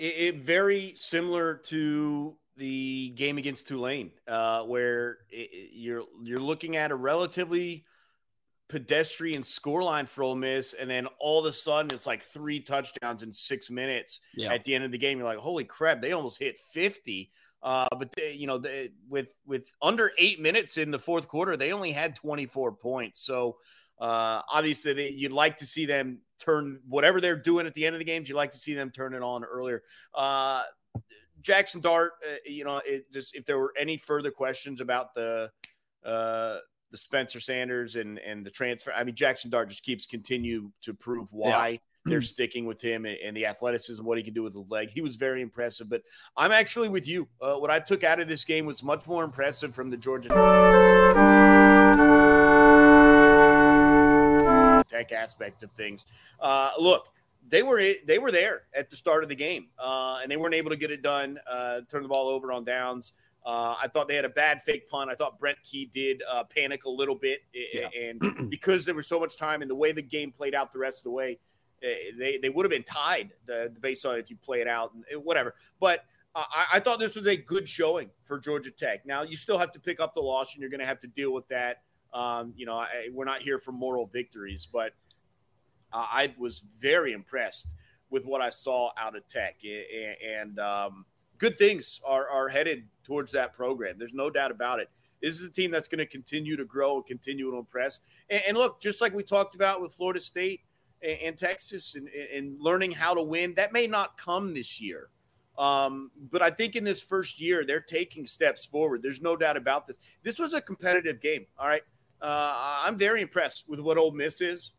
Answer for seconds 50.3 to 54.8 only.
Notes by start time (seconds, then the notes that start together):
50.30 F#3 A4 D5
50.72 C5
51.13 G3 D4 G4 A#4
51.95 D3 F#4 A4
54.44 C4 E4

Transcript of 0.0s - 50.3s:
It, it very similar to the game against Tulane, uh, where it, you're you're looking at a relatively pedestrian scoreline for Ole Miss, and then all of a sudden it's like three touchdowns in six minutes yeah. at the end of the game. You're like, holy crap, they almost hit 50. Uh, but they, you know, they, with with under eight minutes in the fourth quarter, they only had 24 points. So uh, obviously, they, you'd like to see them turn whatever they're doing at the end of the games. You'd like to see them turn it on earlier. Uh, Jackson Dart, uh, you know, it just if there were any further questions about the uh, the Spencer Sanders and and the transfer. I mean, Jackson Dart just keeps continue to prove why yeah. they're sticking with him and, and, the athleticism, what he can do with the leg. He was very impressive. But I'm actually with you. Uh, what I took out of this game was much more impressive from the Georgia